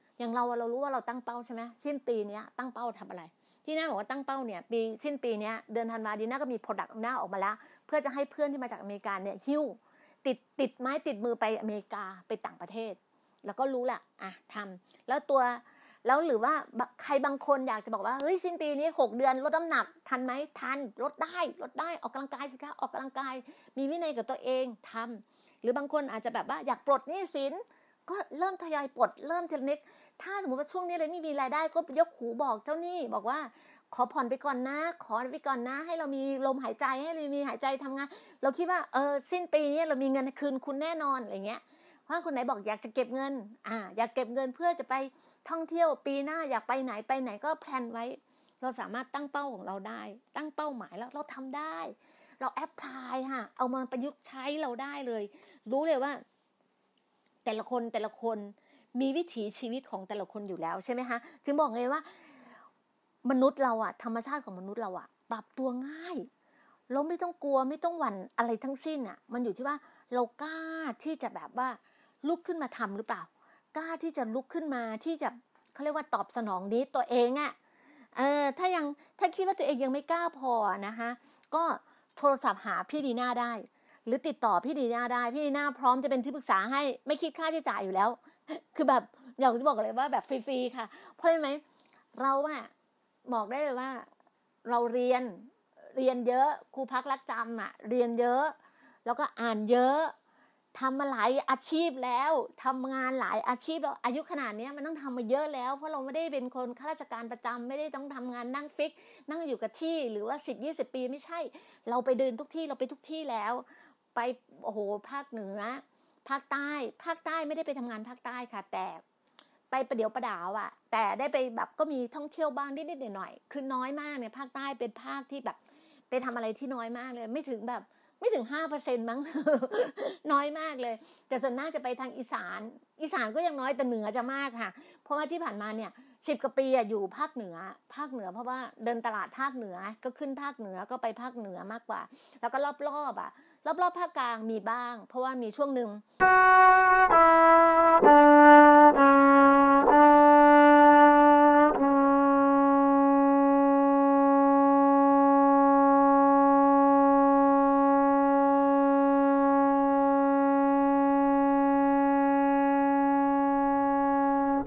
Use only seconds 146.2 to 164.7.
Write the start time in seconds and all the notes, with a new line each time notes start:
146.20 F#4
147.10 E4
148.05 D4
148.94 C#4
149.89 D4
151.75 C#4